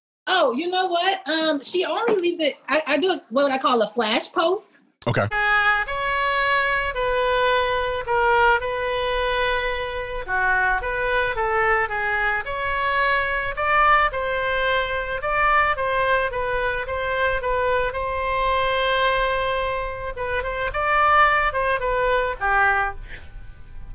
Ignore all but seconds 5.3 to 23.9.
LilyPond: \new Staff \with { instrumentName = "oboe" } { \time 4/4 \tempo 4 = 109 gis'4 cis''2 b'4~ | b'4 ais'4 b'2~ | b'4 fis'4 b'4 a'4 | gis'4 cis''2 d''4 |
c''2 d''4 c''4 | b'4 c''4 b'4 c''4~ | c''2. b'8 c''8 | d''4. c''8 b'4 g'4 | }